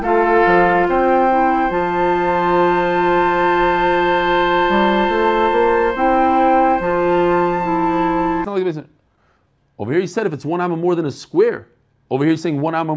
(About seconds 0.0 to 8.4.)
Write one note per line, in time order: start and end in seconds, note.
0.00 0.42 A3
0.00 1.29 F4
0.00 0.87 A4
0.00 0.87 F5
0.46 0.88 F3
0.88 1.70 C4
0.88 8.45 C5
0.88 1.70 G5
1.29 1.69 E4
1.69 4.65 F3
1.69 5.92 F4
1.69 5.93 A5
4.68 5.08 G3
5.08 5.50 A3
5.51 5.93 A#3
5.94 6.79 C4
5.94 6.80 E4
5.94 6.80 G5
6.80 8.45 F3
6.80 7.62 F4
6.80 8.45 A5
7.62 8.45 E4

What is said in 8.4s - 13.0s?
not like Over here he said if it's one amma more than a square. Over here he's saying one amma